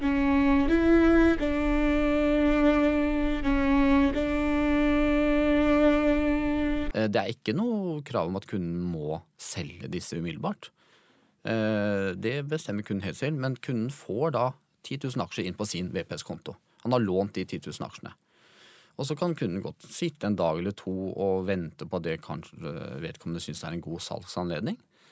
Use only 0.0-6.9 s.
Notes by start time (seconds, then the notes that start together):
0.00 C#4
0.68 E4
1.39 D4
3.43 C#4
4.14 D4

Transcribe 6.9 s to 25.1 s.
Eh, Det er ikke noe krav om at kunden må selge disse umiddelbart. Det bestemmer kunden helt selv, men kunden får da 10 000 aksjer inn på sin VPS-konto. Han har lånt de 10 000 aksjene. Og så kan kunden godt sitte en dag eller to og vente på det kanskje vedkommende syns er en god salgsanledning.